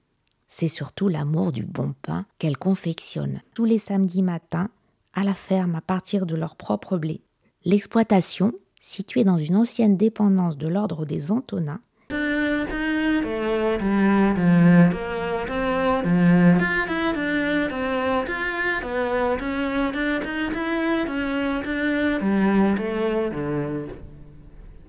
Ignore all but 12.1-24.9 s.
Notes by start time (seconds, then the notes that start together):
12.10 D4
12.70 D#4
13.23 A3
13.79 G3
14.36 F3
14.91 A#3
15.47 C4
16.03 F3
16.59 F4
16.87 E4
17.14 D4
17.70 C4
18.26 F4
18.82 B3
19.39 C#4
19.93 D4
20.24 D#4
20.53 E4
21.07 C#4
21.64 D4
22.20 G3
22.77 A3
23.31 D3